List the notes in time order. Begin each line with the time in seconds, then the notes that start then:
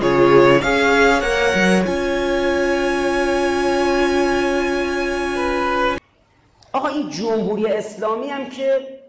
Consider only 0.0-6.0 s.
0.00 C#3 F4 G#4 C#5
0.61 C#4 G#4 C#5 F5
1.20 A#3 A#4 F#5
1.54 F#3
1.84 C#4 F4 G#5
5.35 B4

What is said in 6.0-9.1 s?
آقا این جمهوری اسلامی هم که